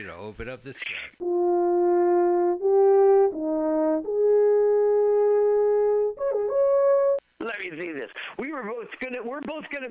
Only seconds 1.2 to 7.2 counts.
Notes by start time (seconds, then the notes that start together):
1.20 F4
2.60 G4
3.32 D#4
4.04 G#4
6.17 C#5
6.31 G#4
6.48 C#5